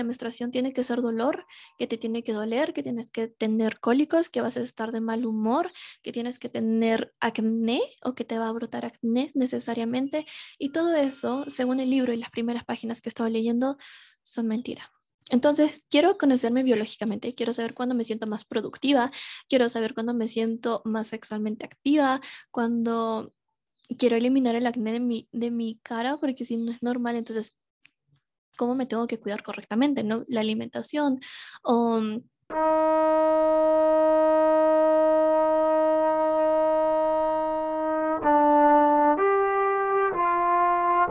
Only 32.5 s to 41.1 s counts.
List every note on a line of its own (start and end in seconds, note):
32.50 38.21 D#4
38.23 39.17 D4
39.17 40.12 G4
40.13 41.08 F4